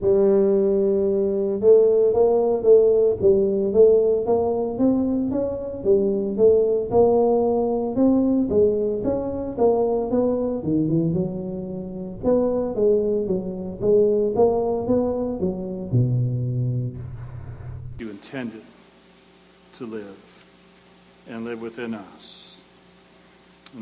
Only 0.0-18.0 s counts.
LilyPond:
\new Staff \with { instrumentName = "tuba" } { \time 4/4 \tempo 4 = 113 g2. a4 | ais4 a4 g4 a4 | ais4 c'4 cis'4 g4 | a4 ais2 c'4 |
gis4 cis'4 ais4 b4 | dis8 e8 fis2 b4 | gis4 fis4 gis4 ais4 | b4 fis4 b,2 | }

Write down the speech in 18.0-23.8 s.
you intended to live and live within us. In